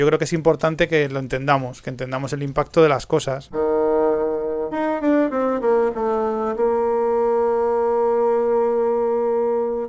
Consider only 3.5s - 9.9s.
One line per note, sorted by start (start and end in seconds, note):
3.52 4.70 D#3
4.70 5.01 D#4
5.01 5.30 D4
5.30 5.60 C4
5.60 5.91 A#3
5.94 6.55 A3
6.56 9.88 A#3